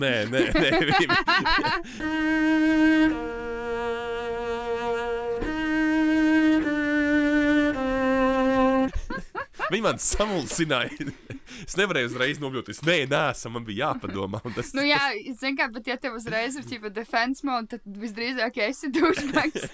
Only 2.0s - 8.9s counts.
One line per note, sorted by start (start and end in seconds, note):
2.00 3.10 D#4
3.10 5.40 A#3
5.45 6.60 D#4
6.63 7.74 D4
7.74 8.88 C4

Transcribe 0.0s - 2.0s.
Nē, nē, nē. Viņa,